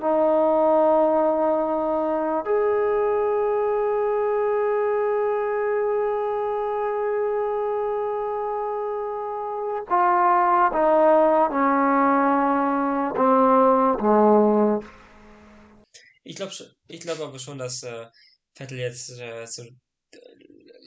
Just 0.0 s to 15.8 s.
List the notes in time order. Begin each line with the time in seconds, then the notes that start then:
0.00 D#4
2.44 G#4
9.89 F4
10.73 D#4
11.50 C#4
13.16 C4
13.99 G#3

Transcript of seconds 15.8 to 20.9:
ich glaube ich glaube aber schon, dass äh, Vettel jetzt äh, so äh,